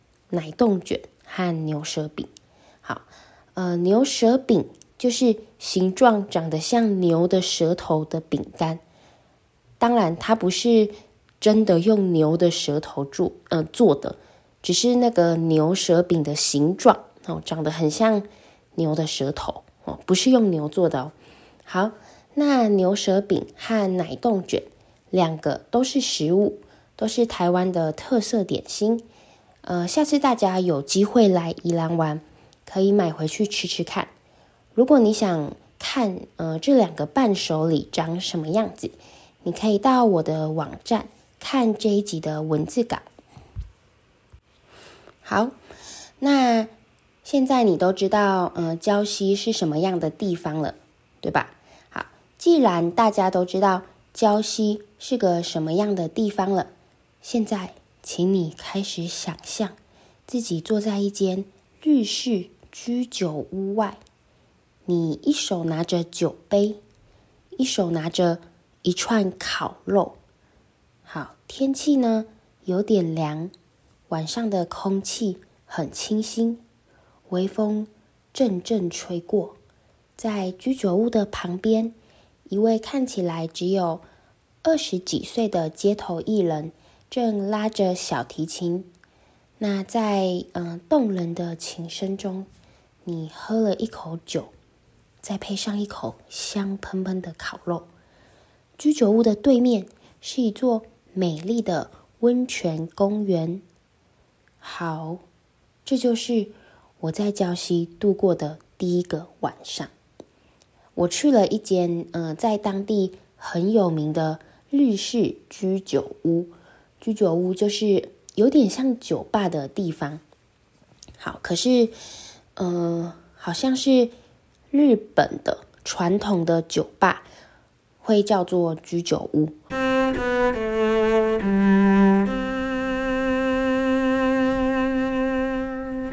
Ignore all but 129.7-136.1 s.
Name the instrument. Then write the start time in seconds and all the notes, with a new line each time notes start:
cello
129.70 C4
130.17 B3
130.54 A3
131.42 G3
132.26 C4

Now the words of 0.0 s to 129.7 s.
奶冻卷和牛舌饼，好，呃，牛舌饼就是形状长得像牛的舌头的饼干，当然它不是真的用牛的舌头做，呃，做的。只是那个牛舌饼的形状哦，长得很像牛的舌头哦，不是用牛做的哦。好，那牛舌饼和奶冻卷两个都是食物，都是台湾的特色点心。呃，下次大家有机会来宜兰玩，可以买回去吃吃看。如果你想看呃这两个伴手礼长什么样子，你可以到我的网站看这一集的文字稿。好，那现在你都知道，呃，礁溪是什么样的地方了，对吧？好，既然大家都知道礁溪是个什么样的地方了，现在请你开始想象自己坐在一间日式居酒屋外，你一手拿着酒杯，一手拿着一串烤肉。好，天气呢有点凉。晚上的空气很清新，微风阵阵吹过，在居酒屋的旁边，一位看起来只有二十几岁的街头艺人正拉着小提琴。那在嗯动人的琴声中，你喝了一口酒，再配上一口香喷喷的烤肉。居酒屋的对面是一座美丽的温泉公园。好，这就是我在礁溪度过的第一个晚上。我去了一间呃在当地很有名的日式居酒屋。居酒屋就是。有点像酒吧的地方，好，可是，呃，好像是日本的传统的酒吧会叫做居酒屋，